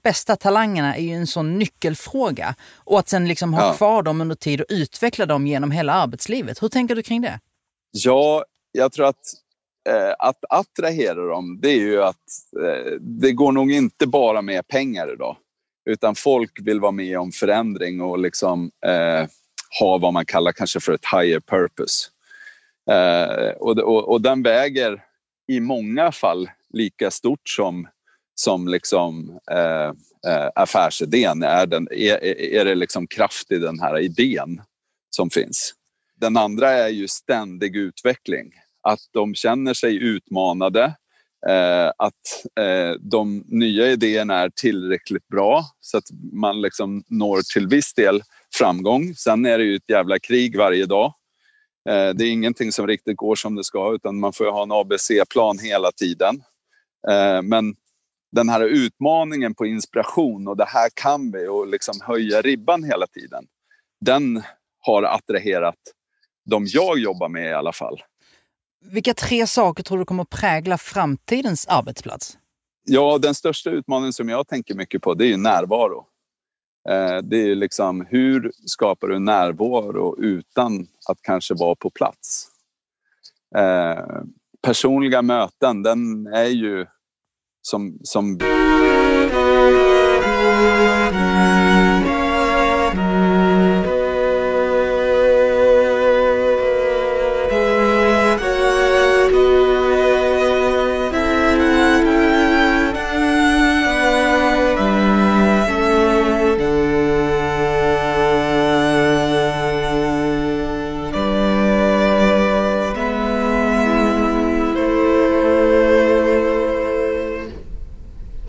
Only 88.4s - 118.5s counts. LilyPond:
<<
  \new Staff \with { instrumentName = "violin" } { \time 4/4 \tempo 4 = 66 ais'4 dis''4 f''4 fis''4 | f''4 dis''2.~ | dis''2 e''4 fis''4 | dis''2 e''8 fis''8 g''4 |
fis''2 e''2 | fis''1~ | fis''4 d''2 e''4~ | e''4 c''2. | }
  \new Staff \with { instrumentName = "violin" } { \time 4/4 fis'4 b'2 ais'4 | cis''4 ais'4 b'2~ | b'2. cis''4 | b'2 a'2~ |
a'4 b'2 a'4~ | a'1~ | a'4 b'2. | e'1 | }
  \new Staff \with { instrumentName = "viola" } { \time 4/4 dis'4 fis'4 gis'4 cis'4~ | cis'4 fis'2.~ | fis'2 gis'4 fis'4~ | fis'2 e'2 |
d'2. cis'4 | d'1~ | d'2. b4~ | b4 a2. | }
  \new Staff \with { instrumentName = "cello" } { \time 4/4 dis'8 cis'8 b8 ais8 gis4 fis4 | ais4 fis4 b2~ | b4 ais4 gis4 ais4 | b2 c'4 cis'4 |
d'4 b4 g4 a4 | d1~ | d4 g2 gis4~ | gis4 a2. | }
>>